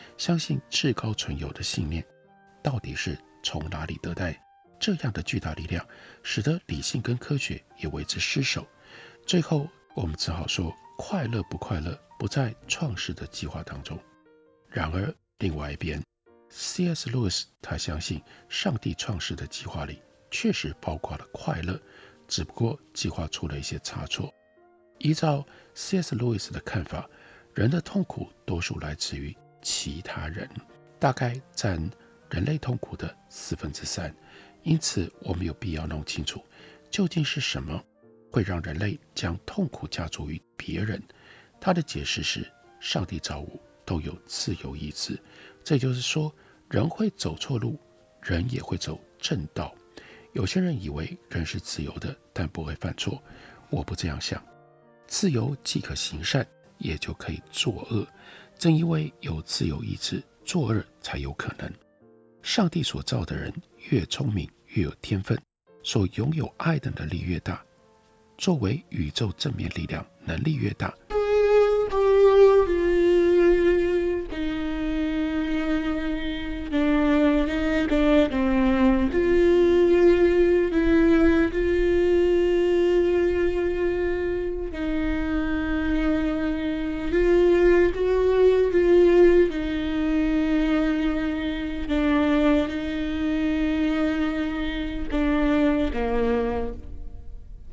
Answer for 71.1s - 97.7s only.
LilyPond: \new Staff \with { instrumentName = "viola" } { \time 4/4 \tempo 4 = 75 gis'4 g'4 f'2 | dis'2. d'4 | dis'8 d'8 c'4 f'2 | e'4 f'2.~ |
f'4 dis'2. | f'4 fis'4 f'4 dis'4~ | dis'2 d'4 dis'4~ | dis'2 d'4 ais4 | }